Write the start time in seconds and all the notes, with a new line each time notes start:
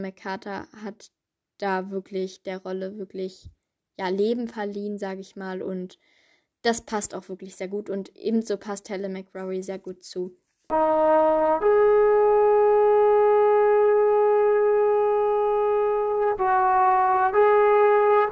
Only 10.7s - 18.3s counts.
10.70 D#4
11.60 G#4
16.38 F#4
17.33 G#4